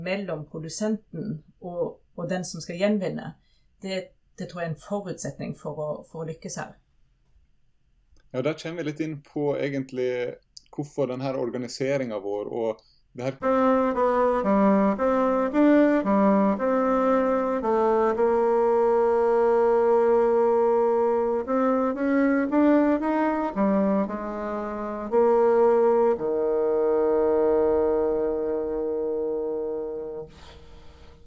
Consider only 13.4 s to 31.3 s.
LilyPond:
\new Staff \with { instrumentName = "bassoon" } { \time 4/4 \tempo 4 = 114 c'4 b4 g4 c'4 | d'4 g4 c'2 | a4 ais2.~ | ais2.~ ais16 c'8.~ |
c'16 cis'4 d'4 dis'4 g8.~ | g16 gis2 ais4.~ ais16~ | ais16 dis2.~ dis8.~ | dis1 | }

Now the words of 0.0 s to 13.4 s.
mellom produsenten og, og den som skal gjenvinne, det, det, tror jeg er en forutsetning for å, for å lykkes her. Ja, Der kommer vi litt inn på egentlig hvorfor denne organiseringa vår og det